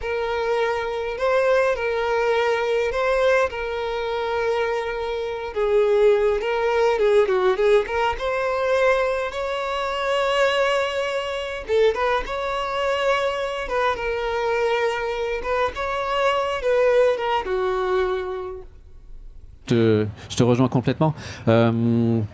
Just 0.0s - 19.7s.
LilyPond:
\new Staff \with { instrumentName = "violin" } { \time 4/4 \tempo 4 = 103 ais'2 c''4 ais'4~ | ais'4 c''4 ais'2~ | ais'4. gis'4. ais'4 | gis'8 fis'8 gis'8 ais'8 c''2 |
cis''1 | a'8 b'8 cis''2~ cis''8 b'8 | ais'2~ ais'8 b'8 cis''4~ | cis''8 b'4 ais'8 fis'2 | }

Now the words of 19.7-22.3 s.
te, je, te, rejoins complètement. Euh,